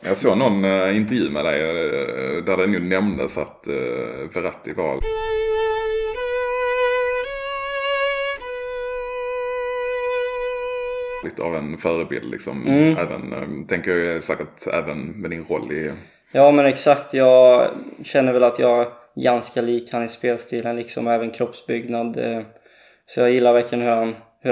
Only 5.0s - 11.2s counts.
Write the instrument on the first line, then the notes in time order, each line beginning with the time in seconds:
violin
5.02 A4
6.14 B4
7.24 C#5
8.40 B4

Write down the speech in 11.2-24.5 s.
lite av en förebild. Liksom. Mm. Även, tänker jag säkert även med din roll i... Ja men exakt. Jag känner väl att jag är ganska lik han i spelstilen liksom. Även kroppsbyggnad. eh, Så jag gillar verkligen hur han, hur